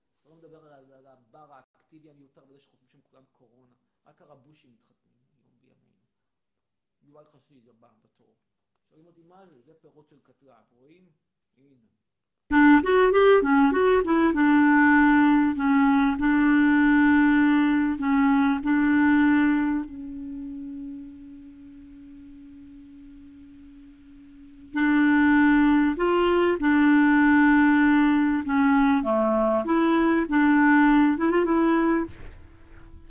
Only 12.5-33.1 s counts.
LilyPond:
\new Staff \with { instrumentName = "clarinet" } { \time 4/4 \tempo 4 = 98 d'8 fis'8 g'8 cis'8 fis'8 e'8 d'4~ | d'4 cis'4 d'2~ | d'4 cis'4 d'2 | cis'1~ |
cis'1 | d'2 f'4 d'4~ | d'2 cis'4 a4 | e'4 d'4. e'16 f'16 e'4 | }